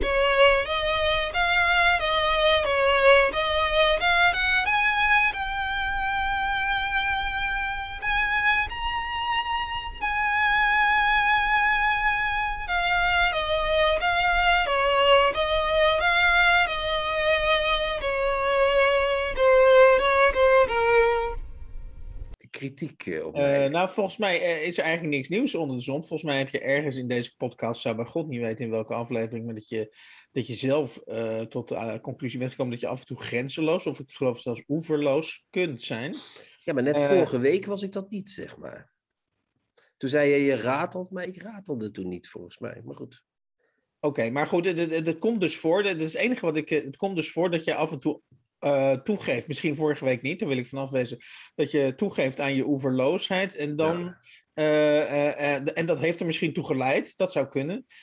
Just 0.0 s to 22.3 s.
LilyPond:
\new Staff \with { instrumentName = "violin" } { \time 4/4 \tempo 4 = 90 cis''4 dis''4 f''4 dis''4 | cis''4 dis''4 f''8 fis''8 gis''4 | g''1 | gis''4 ais''2 gis''4~ |
gis''2. f''4 | dis''4 f''4 cis''4 dis''4 | f''4 dis''2 cis''4~ | cis''4 c''4 cis''8 c''8 ais'4 | }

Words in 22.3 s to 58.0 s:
kritiek eh, op nou, volgens mij is er eigenlijk niks nieuws onder de zon. Volgens mij heb je ergens in deze podcast, zou bij God niet weten in welke aflevering, maar dat je, dat je zelf tot de conclusie bent gekomen dat je af en toe grenzeloos, of ik geloof zelfs oeverloos, kunt zijn. Ja, maar net vorige week was ik dat niet, zeg maar. Toen zei je, je ratelt, maar ik ratelde toen niet, volgens mij. Maar goed. Oké, maar goed, het, komt dus voor, dat is het enige wat ik, eh, het komt dus voor dat je af en toe eh, toegeeft, misschien vorige week niet, daar wil ik vanaf wezen, dat je toegeeft aan je oeverloosheid en dan, Ja. eh, en dat heeft er misschien toe geleid, dat zou kunnen,